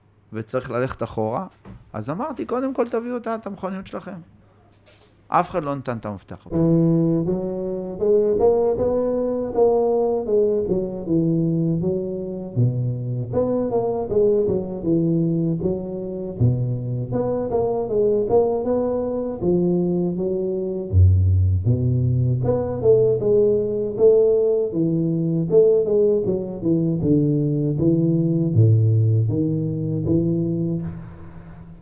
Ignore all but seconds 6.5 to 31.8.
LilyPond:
\new Staff \with { instrumentName = "tuba" } { \time 4/4 \tempo 4 = 79 e4 fis4 gis8 ais8 b4 | ais4 gis8 fis8 e4 fis4 | b,4 b8 ais8 gis8 fis8 e4 | fis4 b,4 b8 ais8 gis8 ais8 |
b4 f4 fis4 fis,4 | b,4 b8 a8 gis4 a4 | e4 a8 gis8 fis8 e8 d4 | e4 a,4 dis4 e4 | }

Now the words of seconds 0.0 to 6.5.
וצריך ללכת אחורה, אז אמרתי, קודם כל תביאו את את המכוניות שלכם. אף אחד לא נתן את המפתח.